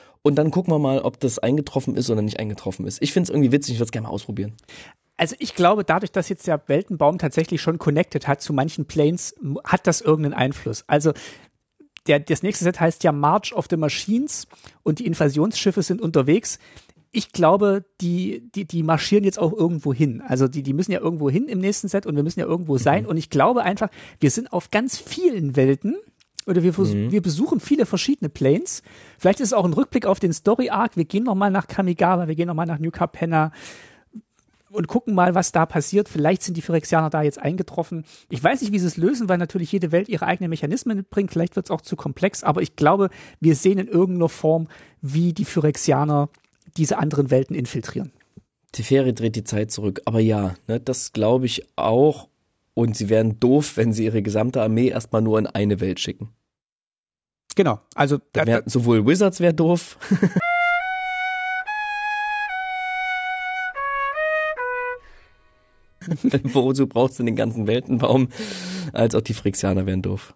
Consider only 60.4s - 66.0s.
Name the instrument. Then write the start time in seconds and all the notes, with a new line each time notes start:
trumpet
60.40 F5
60.80 F#5
61.65 G#5
62.48 F#5
63.74 C#5
64.13 D#5
64.57 B4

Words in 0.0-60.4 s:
Und dann gucken wir mal, ob das eingetroffen ist oder nicht eingetroffen ist. Ich finde es irgendwie witzig, ich würde es gerne mal ausprobieren. Also ich glaube, dadurch, dass jetzt der Weltenbaum tatsächlich schon connected hat zu manchen Planes, hat das irgendeinen Einfluss. Also der, das nächste Set heißt ja March of the Machines und die Invasionsschiffe sind unterwegs. Ich glaube, die, die, die marschieren jetzt auch irgendwo hin. Also die, die müssen ja irgendwo hin im nächsten Set und wir müssen ja irgendwo sein. Und ich glaube einfach, wir sind auf ganz vielen Welten oder wir, vers- wir besuchen viele verschiedene Planes. Vielleicht ist es auch ein Rückblick auf den Story Arc. Wir gehen nochmal nach Kamigawa, wir gehen nochmal nach New Capenna und gucken mal, was da passiert. Vielleicht sind die Phyrexianer da jetzt eingetroffen. Ich weiß nicht, wie sie es lösen, weil natürlich jede Welt ihre eigenen Mechanismen mitbringt. Vielleicht wird es auch zu komplex, aber ich glaube, wir sehen in irgendeiner Form, wie die Phyrexianer diese anderen Welten infiltrieren. Teferi dreht die Zeit zurück. Aber ja, ne, das glaube ich auch. Und sie wären doof, wenn sie ihre gesamte Armee erstmal nur in eine Welt schicken. Genau, also Da wär, sowohl Wizards wäre doof,